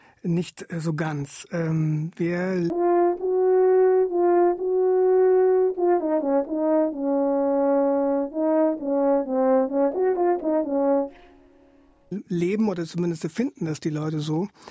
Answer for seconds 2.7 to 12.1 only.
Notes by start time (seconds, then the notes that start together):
2.70 F4
3.19 F#4
4.10 F4
4.58 F#4
5.76 F4
6.00 D#4
6.20 C#4
6.47 D#4
6.92 C#4
8.31 D#4
8.79 C#4
9.25 C4
9.68 C#4
9.94 F#4
10.15 F4
10.42 D#4
10.64 C#4